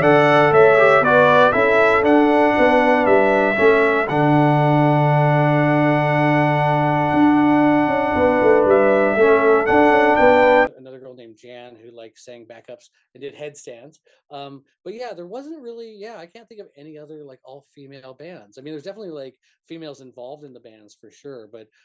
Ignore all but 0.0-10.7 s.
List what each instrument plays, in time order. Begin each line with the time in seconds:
0.00 tuba D3, trombone A4, horn D5, trumpet F#5
0.51 tuba A3, horn C#5, trumpet E5
0.78 trombone G4
1.00 tuba B3, trombone F#4, horn B4, trumpet D5
1.52 tuba C#4, trombone E4, horn A4, trumpet E5
2.02 trombone D4, tuba D4, trumpet F#5
2.56 tuba B3, horn B4
3.06 tuba G3, trumpet E5
3.55 tuba A3, trombone C#4, horn A4
4.08 tuba D3, trombone D4, trumpet F#5
7.13 tuba D4
7.87 tuba C#4
8.13 tuba B3, horn B4
8.42 tuba A3
8.65 tuba G3, trumpet E5
9.16 tuba A3, trombone C#4, horn A4
9.66 trombone D4, tuba D4, trumpet F#5
9.90 tuba C#4
10.16 tuba B3, horn B4, trumpet G5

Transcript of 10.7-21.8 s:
another girl named Jan who like sang backups and did headstands. Um, but yeah, there wasn't really. Yeah, I can't think of any other like all female bands. I mean, there's definitely like females involved in the bands for sure, but